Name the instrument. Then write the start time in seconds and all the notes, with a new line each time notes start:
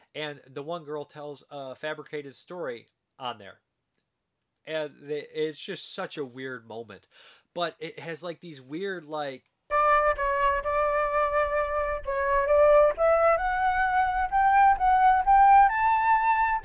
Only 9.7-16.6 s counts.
flute
9.70 D5
10.17 C#5
10.63 D5
12.05 C#5
12.46 D5
12.97 E5
13.37 F#5
14.30 G5
14.77 F#5
15.25 G5
15.69 A5